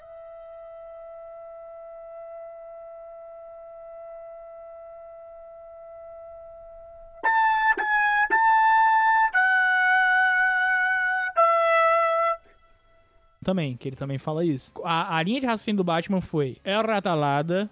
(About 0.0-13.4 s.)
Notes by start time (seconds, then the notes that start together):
0.00 E5
7.23 A5
7.77 G#5
8.30 A5
9.32 F#5
11.35 E5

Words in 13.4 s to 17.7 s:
também, que ele também fala isso. A, a linha de raciocínio do Batman foi é o Ratalada,